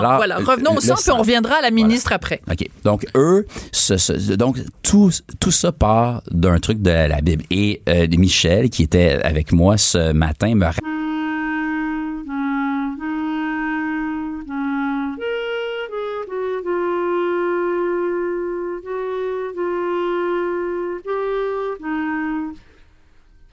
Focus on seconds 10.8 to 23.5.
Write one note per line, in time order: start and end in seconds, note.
10.80 12.24 D#4
12.24 12.97 C#4
12.97 14.43 D#4
14.45 15.17 C#4
15.17 15.89 A#4
15.89 16.25 G#4
16.26 16.62 F#4
16.62 18.82 F4
18.82 19.54 F#4
19.54 21.00 F4
21.04 21.77 G4
21.79 22.52 D#4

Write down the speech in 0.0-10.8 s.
Alors, voilà. Revenons au le sang, puis sang. on reviendra à la ministre après. OK. Donc, eux, ce- ce- donc, tout, tout ça part d'un truc de la Bible. Et euh, Michel, qui était avec moi ce matin, me,